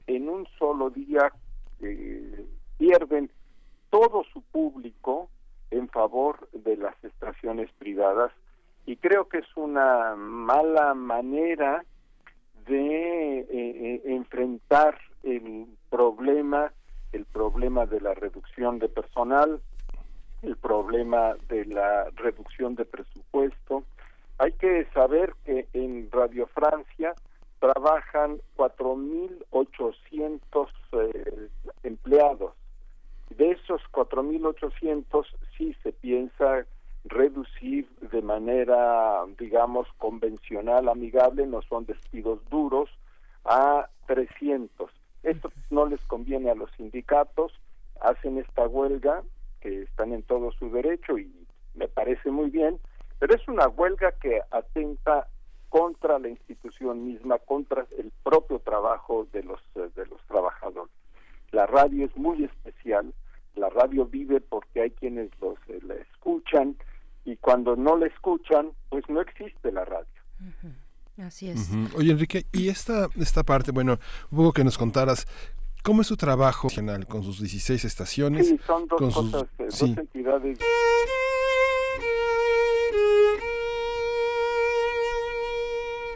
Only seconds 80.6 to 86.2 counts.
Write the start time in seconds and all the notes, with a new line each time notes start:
80.60 A#4
81.06 C5
82.00 A#4
82.91 G#4
83.39 A#4